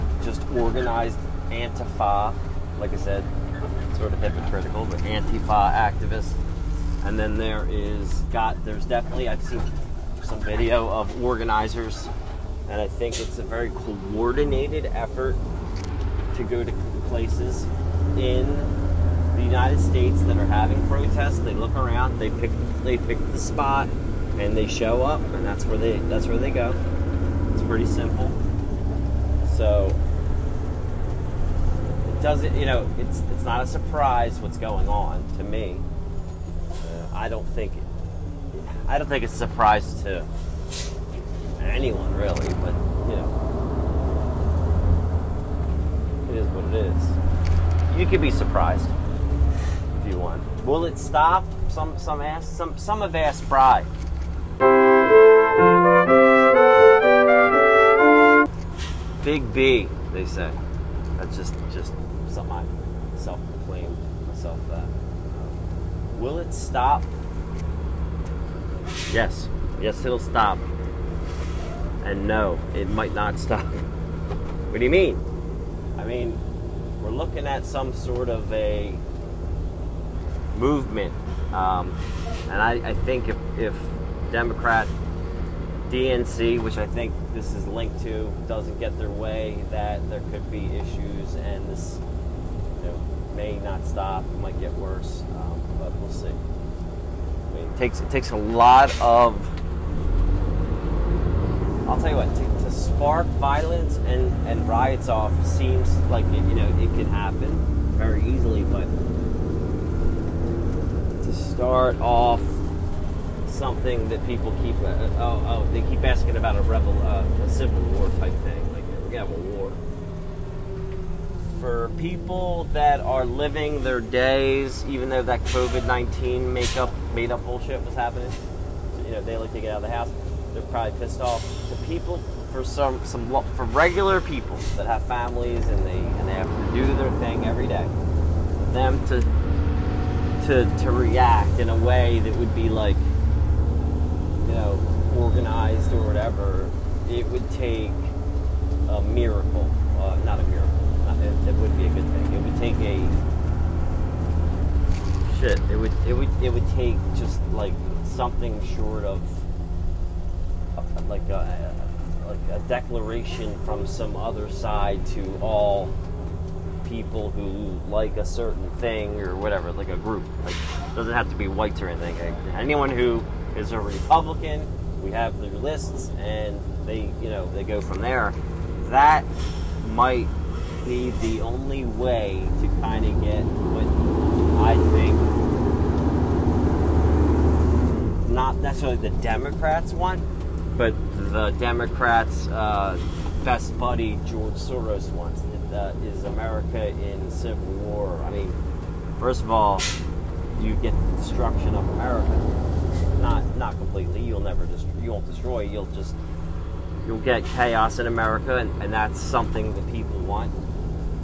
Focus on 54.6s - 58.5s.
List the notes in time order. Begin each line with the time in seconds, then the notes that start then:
54.60 C4 E4 G4 C5
55.07 A3 A4
55.57 F3 F4
55.81 B4 D5
56.05 C4 G4 C5 E5
56.51 B3 A4 F#5
56.78 A3
57.00 B3 G4 D5 G5
57.27 F5
57.50 C#4 A4 E5
57.97 D4 F4 F5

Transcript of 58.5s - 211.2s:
Big B, they say. That's just just something I self-proclaimed myself that. Um, will it stop? Yes. Yes, it'll stop. And no, it might not stop. what do you mean? I mean, we're looking at some sort of a movement. Um, and I, I think if, if Democrat DNC, which I think this is linked to, doesn't get their way, that there could be issues, and this you know, may not stop. It might get worse, um, but we'll see. I mean, it takes it takes a lot of. I'll tell you what. To, to spark violence and, and riots off seems like it, you know it can happen very easily, but start off something that people keep uh, oh oh they keep asking about a rebel uh, a civil war type thing like we have a war. For people that are living their days even though that covid-19 makeup made up bullshit was happening you know they like to get out of the house they're probably pissed off. The people for some some for regular people that have families and they and they have to do their thing every day them to to to react in a way that would be like you know, organized or whatever, it would take a miracle. Uh, not a miracle. Not, it, it would be a good thing. It would take a shit. It would. It would. It would take just like something short of like a like a declaration from some other side to all people who like a certain thing or whatever, like a group. Like doesn't have to be whites or anything. Anyone who is a Republican. We have their lists, and they, you know, they go from there. That might be the only way to kind of get what I think not necessarily the Democrats want, but the Democrats' uh, best buddy George Soros wants. That uh, is America in civil war. I mean, first of all, you get the destruction of America not not completely. You'll never just you won't destroy. You'll just you'll get chaos in America, and, and that's something the people want.